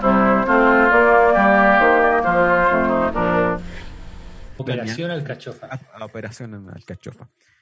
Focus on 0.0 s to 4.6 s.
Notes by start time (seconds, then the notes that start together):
0.00 C3 G3 E4 C5
0.46 A3 C4 F4
0.90 A#3 D5
1.33 G3 G4
1.79 D#3 C5
2.02 D5
2.10 D#5
2.23 F3 F4 C5
2.69 F2 A3
2.88 D#4
3.12 A#2 F3 D4 A#4